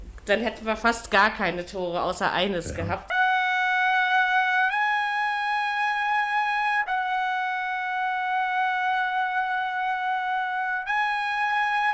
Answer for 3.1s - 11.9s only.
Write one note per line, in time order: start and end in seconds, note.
3.10 4.70 F#5
4.70 6.85 G#5
6.86 10.86 F#5
10.86 11.93 G#5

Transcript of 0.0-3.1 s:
Dann hätten wir fast gar keine Tore außer eines gehabt.